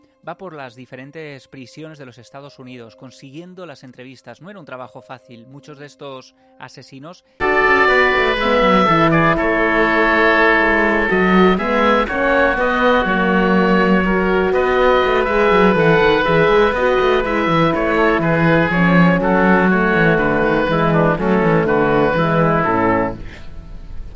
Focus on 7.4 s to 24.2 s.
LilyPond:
<<
  \new Staff \with { instrumentName = "oboe" } { \time 4/4 \tempo 4 = 122 d''2 e''4. d''8 | cis''2.~ cis''8 dis''8~ | dis''8 e''4 cis''4 dis''4 cis''8~ | cis''2~ cis''8 dis''4. |
e''4 fis''4 e''4 dis''4 | e''4 cis''4 b'4 cis''4 | a'4 cis''4 b'2 | a'4 b'2 a'4 | }
  \new Staff \with { instrumentName = "oboe" } { \time 4/4 a'4 b'2 a'8 gis'8 | a'1~ | a'8 gis'4 fis'2~ fis'8~ | fis'4. ais'4 b'4.~ |
b'1~ | b'4. a'8 gis'2 | fis'2. e'8 d'8 | cis'4 fis'4 e'2 | }
  \new Staff \with { instrumentName = "horn" } { \time 4/4 fis'2 b4 e'4~ | e'2.~ e'8 fis'8~ | fis'8 b4 cis'4 b4 ais8~ | ais4. fis'2~ fis'8 |
gis'4 a'4 gis'4 fis'4 | e'2. cis'4~ | cis'4 a2 gis4 | a2 gis4 cis'4 | }
  \new Staff \with { instrumentName = "cello" } { \time 4/4 d'8 cis'8 b8 a8 gis8 fis8 e4 | a2~ a8 gis4 fis8~ | fis8 gis4 ais4 b4 fis8~ | fis2~ fis8 b4 a8 |
gis8 fis8 e8 dis8 e8 gis8 b8 a8 | gis8 e8 a4 e4 f4 | fis4. e8 d8 dis8 e4 | fis8 e8 d4 e4 a,4 | }
>>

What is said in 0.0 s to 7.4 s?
va por las diferentes prisiones de los Estados Unidos consiguiendo las entrevistas. No era un trabajo fácil. Muchos de estos asesinos